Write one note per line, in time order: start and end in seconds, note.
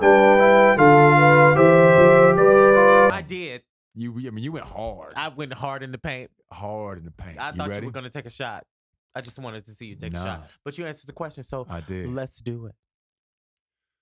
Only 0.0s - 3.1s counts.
0.00 0.76 G3
0.00 0.38 D4
0.00 0.77 B4
0.00 0.77 G5
0.38 0.77 E4
0.76 1.55 D3
0.76 1.55 F4
0.76 1.16 A4
0.76 1.55 F5
1.17 1.55 B4
1.55 1.95 E3
1.55 2.73 G4
1.55 2.34 C5
1.55 2.34 E5
1.97 2.36 F3
2.36 3.10 G3
2.36 3.10 B4
2.36 3.10 D5
2.74 3.10 F4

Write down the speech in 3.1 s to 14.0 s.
I did. You, I mean, you went hard, I went hard in the paint. hard in the paint. I thought ready? you were going to take a shot. I just wanted to see you take a shot. But you answered the question, so I did. let's do it.